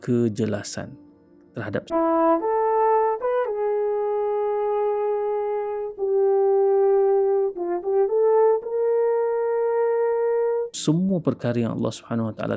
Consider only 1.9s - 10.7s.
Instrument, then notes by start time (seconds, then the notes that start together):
horn
1.90 E4
2.40 A4
3.20 B4
3.45 G#4
5.97 G4
7.55 F4
7.82 G4
8.08 A4
8.62 A#4